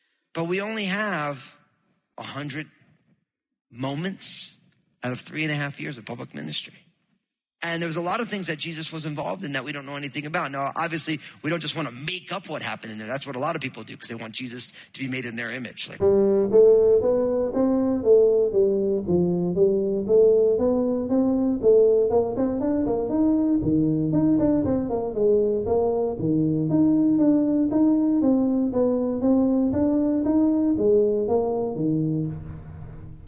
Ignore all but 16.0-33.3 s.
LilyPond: \new Staff \with { instrumentName = "tuba" } { \time 4/4 \tempo 4 = 118 g4 a4 b4 c'4 | a4 g4 f4 g4 | a4 b4 c'4 a4 | ais8 c'8 d'8 ais8 dis'4 dis4 |
dis'8 d'8 c'8 ais8 gis4 ais4 | dis4 dis'4 d'4 dis'4 | c'4 b4 c'4 d'4 | dis'4 gis4 ais4 dis4 | }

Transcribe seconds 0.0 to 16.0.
but we only have a hundred moments out of three and a half years of public ministry. And there was a lot of things that Jesus was involved in that we don't know anything about. Now, obviously, we don't just want to make up what happened in there. That's what a lot of people do because they want Jesus to be made in their image. Like,